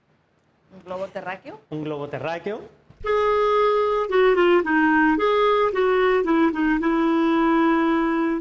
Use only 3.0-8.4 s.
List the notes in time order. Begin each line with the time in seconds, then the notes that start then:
3.03 G#4
4.09 F#4
4.35 F4
4.63 D#4
5.17 G#4
5.72 F#4
6.24 E4
6.52 D#4
6.80 E4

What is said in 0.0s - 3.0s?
¿Un globo terráqueo? Un globo terráqueo.